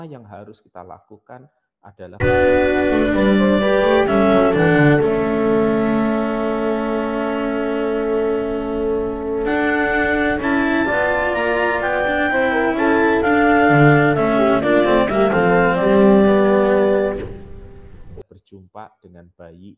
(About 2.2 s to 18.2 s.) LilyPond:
<<
  \new Staff \with { instrumentName = "clarinet" } { \time 4/4 \tempo 4 = 128 b'2 d''2 | e''4 fis''4 e''2~ | e''1~ | e''2.~ e''8 fis''8~ |
fis''4. a''2 ais''8~ | ais''8 g''2 a''4 f''8~ | f''4. e''4 d''4 e''8 | f''4 d''2. | }
  \new Staff \with { instrumentName = "horn" } { \time 4/4 fis'2 b'8 c''8 b'4 | a'1~ | a'1~ | a'1~ |
a'2~ a'8 d''4.~ | d''4. c''8 ais'8 a'4.~ | a'2 g'8 f'4 g'8 | a'4 g'2. | }
  \new Staff \with { instrumentName = "cello" } { \time 4/4 d'2. g'4 | cis'4 d'4 cis'2~ | cis'1~ | cis'2.~ cis'8 d'8~ |
d'4. e'4 f'4.~ | f'4 d'8 e'2 d'8~ | d'4. cis'4 d'8 c'8 ais8 | c'2 b2 | }
  \new Staff \with { instrumentName = "double bass" } { \time 4/4 b4. a8 g4. a8 | g8 fis8 e8 d8 a2~ | a1~ | a2.~ a8 d'8~ |
d'4. cis'4 b4 ais8~ | ais8 b4 c'4 cis'4 d'8~ | d'8 d4 a4 ais8 a8 g8 | f4 g2. | }
>>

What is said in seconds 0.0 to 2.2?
yang harus kita lakukan adalah